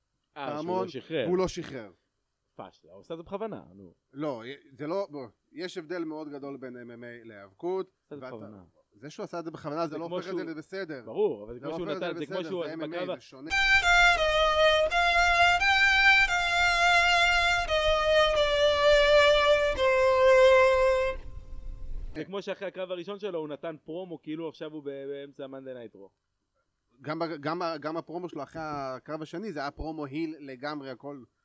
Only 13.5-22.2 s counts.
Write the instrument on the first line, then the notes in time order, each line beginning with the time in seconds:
violin
13.50 G5
13.82 F5
14.17 D#5
14.90 F5
15.59 G5
16.27 F5
17.67 D#5
18.36 D5
19.76 C5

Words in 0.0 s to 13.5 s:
אה, שהוא לא שחרר. והוא לא שחרר. פשלה, הוא עושה את זה בכוונה, נו. לא, זה לא, בוא, יש הבדל מאוד גדול בין MMA להיאבקות. עשה את זה בכוונה. זה שהוא עשה את זה בכוונה זה לא הופך את זה לבסדר. ברור, אבל זה כמו לא שהוא נתן, זה כמו שהוא זה MMA, זה שונה.